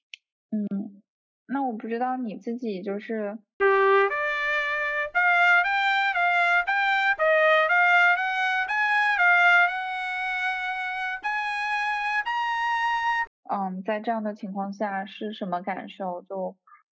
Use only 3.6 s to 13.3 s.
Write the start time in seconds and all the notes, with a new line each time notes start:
3.60 G4
4.09 D5
5.14 F5
5.64 G5
6.14 F5
6.66 G5
7.18 D#5
7.69 F5
8.16 F#5
8.67 G#5
9.18 F5
9.67 F#5
11.22 G#5
12.25 A#5